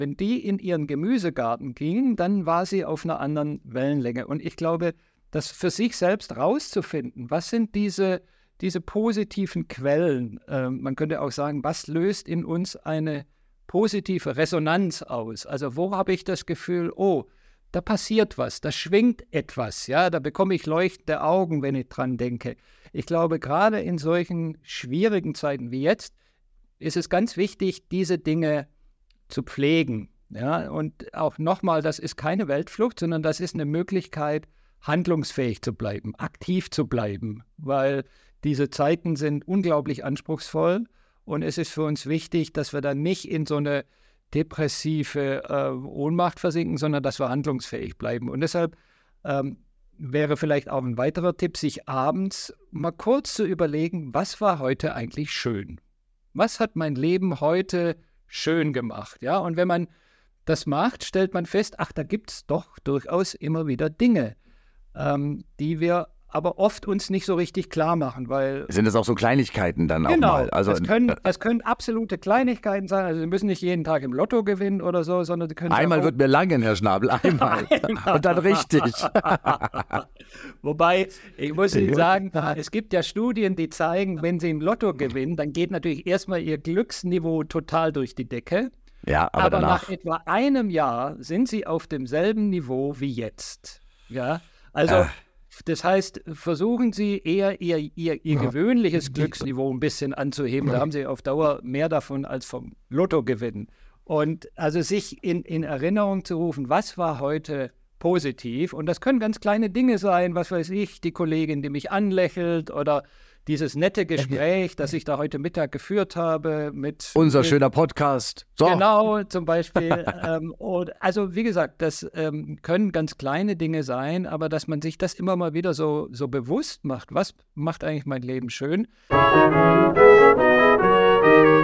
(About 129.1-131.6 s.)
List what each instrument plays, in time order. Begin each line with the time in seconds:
129.10 tuba C#3, trombone E4, horn G#4, trumpet C#5
129.31 tuba D#3, trombone D#4, horn F#4
129.50 tuba E3, trombone C#4, horn E4, trumpet G#4
129.74 tuba F#3
129.94 tuba G#3, trombone B3, horn G#4, trumpet E5
130.16 tuba A#3, trombone C#4
130.34 tuba B3, trombone D#4, horn F#4, trumpet D#5
130.57 trombone E4, horn G#4
130.78 tuba F#3, trombone F#4, horn A#4, trumpet C#5
131.21 tuba D#3, trombone G4, trumpet D#5
131.44 trumpet C#5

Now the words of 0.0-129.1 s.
Wenn die in ihren Gemüsegarten ging, dann war sie auf einer anderen Wellenlänge. Und ich glaube, das für sich selbst rauszufinden, was sind diese diese positiven Quellen, äh, man könnte auch sagen, was löst in uns eine positive Resonanz aus? Also wo habe ich das Gefühl, oh, da passiert was, da schwingt etwas, ja, da bekomme ich leuchtende Augen, wenn ich dran denke. Ich glaube, gerade in solchen schwierigen Zeiten wie jetzt ist es ganz wichtig, diese Dinge zu pflegen. Ja, und auch nochmal, das ist keine Weltflucht, sondern das ist eine Möglichkeit, handlungsfähig zu bleiben, aktiv zu bleiben, weil diese Zeiten sind unglaublich anspruchsvoll und es ist für uns wichtig, dass wir dann nicht in so eine depressive äh, Ohnmacht versinken, sondern dass wir handlungsfähig bleiben. Und deshalb ähm, wäre vielleicht auch ein weiterer Tipp, sich abends mal kurz zu überlegen, was war heute eigentlich schön? Was hat mein Leben heute schön gemacht? Ja, und wenn man das macht, stellt man fest, ach, da gibt es doch durchaus immer wieder Dinge, ähm, die wir aber oft uns nicht so richtig klar machen, weil. Sind das auch so Kleinigkeiten dann genau, auch mal? Also, es können, es können absolute Kleinigkeiten sein. Also, Sie müssen nicht jeden Tag im Lotto gewinnen oder so, sondern Sie können. Einmal wird mir langen, Herr Schnabel, einmal. Und dann richtig. Wobei, ich muss Ihnen sagen, es gibt ja Studien, die zeigen, wenn Sie im Lotto gewinnen, dann geht natürlich erstmal Ihr Glücksniveau total durch die Decke. Ja, aber, aber danach. nach etwa einem Jahr sind Sie auf demselben Niveau wie jetzt. Ja, also. Äh. Das heißt, versuchen Sie eher Ihr, Ihr, Ihr gewöhnliches Glücksniveau ein bisschen anzuheben. Da haben Sie auf Dauer mehr davon als vom Lottogewinn. Und also sich in, in Erinnerung zu rufen, was war heute positiv? Und das können ganz kleine Dinge sein, was weiß ich, die Kollegin, die mich anlächelt oder dieses nette Gespräch, das ich da heute Mittag geführt habe mit. Unser mit, schöner Podcast. So. Genau, zum Beispiel. ähm, und, also, wie gesagt, das ähm, können ganz kleine Dinge sein, aber dass man sich das immer mal wieder so, so bewusst macht, was macht eigentlich mein Leben schön?